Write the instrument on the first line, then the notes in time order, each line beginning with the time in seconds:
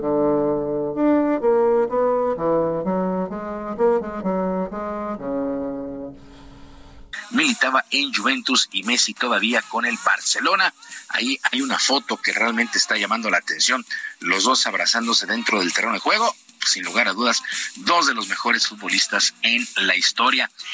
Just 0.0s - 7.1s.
bassoon
0.00 D3
0.94 D4
1.40 A#3
1.89 B3
2.36 E3
2.84 F#3
3.29 G#3
3.77 A#3
4.00 G#3
4.23 F#3
4.70 G#3
5.18 C#3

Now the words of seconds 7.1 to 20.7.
militaba en Juventus y Messi todavía con el Barcelona. Ahí hay una foto que realmente está llamando la atención, los dos abrazándose dentro del terreno de juego sin lugar a dudas, dos de los mejores futbolistas en la historia.